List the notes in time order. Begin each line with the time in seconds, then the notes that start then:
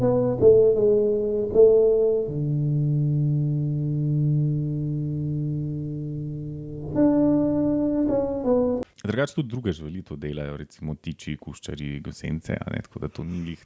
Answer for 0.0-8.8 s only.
0.00 B3
0.40 A3
0.74 G#3
1.53 A3
2.27 D3
6.94 D4
8.08 C#4
8.44 B3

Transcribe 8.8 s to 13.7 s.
Drugače tudi druge živali to delajo, recimo tiči, kuščari, gosence, tako da to ni jih